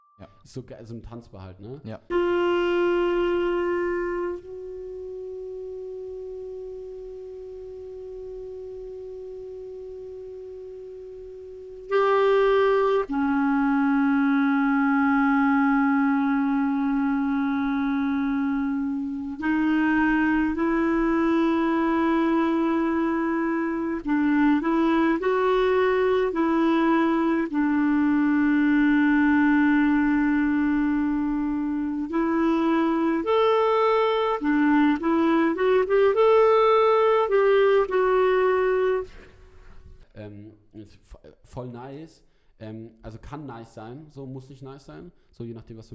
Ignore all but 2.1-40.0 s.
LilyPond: \new Staff \with { instrumentName = "clarinet" } { \time 4/4 \tempo 4 = 52 f'2 fis'2~ | fis'1~ | fis'8 g'4 cis'2~ cis'8~ | cis'2. dis'4 |
e'2. d'8 e'8 | fis'4 e'4 d'2~ | d'2 e'4 a'4 | d'8 e'8 fis'16 g'16 a'4 g'8 fis'4 | }